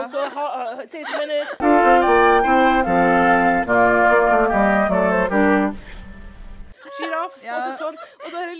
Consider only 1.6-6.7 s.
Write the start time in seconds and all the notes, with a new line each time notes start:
1.60 D4 F4 A4 F5
1.83 C4
2.00 A#3 D5 G5
2.41 C4 E4 C5
2.83 F3 C4 A4 F5
3.64 A#2 A#3 F4 D5
4.09 A#3
4.29 A3
4.48 G3 G4 D#5
4.85 F#3 A3 D5
4.92 A4
5.10 C5
5.29 G3 D4 G4 A#4